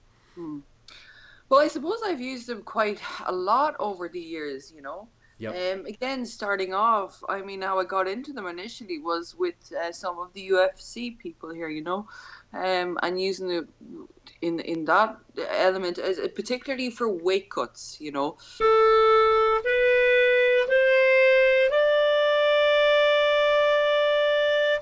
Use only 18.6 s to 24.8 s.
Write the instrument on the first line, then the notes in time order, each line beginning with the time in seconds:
clarinet
18.60 A4
19.64 B4
20.67 C5
21.70 D5